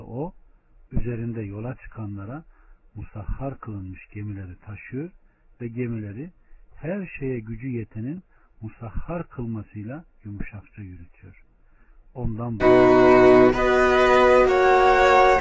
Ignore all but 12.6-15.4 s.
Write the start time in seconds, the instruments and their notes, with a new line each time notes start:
12.60 cello B2, horn D#4, violin F#4, flute B4
13.52 cello B3, horn F#4, violin B4, flute D#5
14.45 cello A#3, violin C#5, flute F#5